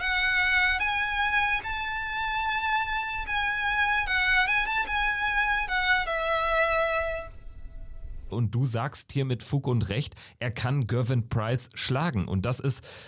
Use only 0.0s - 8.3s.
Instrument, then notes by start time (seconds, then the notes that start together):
violin
0.00 F#5
0.79 G#5
1.63 A5
3.26 G#5
4.06 F#5
4.47 G#5
4.65 A5
4.86 G#5
5.68 F#5
6.06 E5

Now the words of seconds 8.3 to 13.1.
und du sagst hier mit Fug und Recht, er kann Gervin Price schlagen. Und das ist